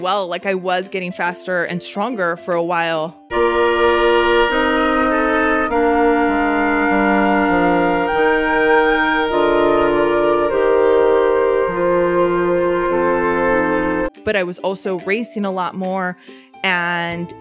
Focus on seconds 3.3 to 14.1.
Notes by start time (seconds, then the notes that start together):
3.30 A#3 F4 A#4 D5
4.48 C4 D#4 D#5
5.10 A4
5.68 A#3 D4 A#4 F5
6.27 G#3
6.89 G3
7.48 F3
8.06 D#4 G5
8.13 D#3
9.29 D3 F4 D#5
9.91 D5
10.49 D#3 G4 C5
11.67 F3 F4
12.88 F2 A4
13.48 D#4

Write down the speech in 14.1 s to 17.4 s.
but I was also racing a lot more and